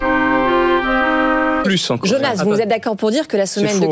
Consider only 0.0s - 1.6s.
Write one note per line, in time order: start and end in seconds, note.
0.00 0.82 C3
0.00 0.42 D#4
0.00 1.64 G4
0.00 0.81 C5
0.43 0.82 F4
0.82 1.01 C4
0.82 1.64 C4
0.82 1.64 D#5
1.01 1.63 D#4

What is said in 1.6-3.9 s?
plus encore. Jonas, vous êtes d'accord pour dire que la semaine de faux.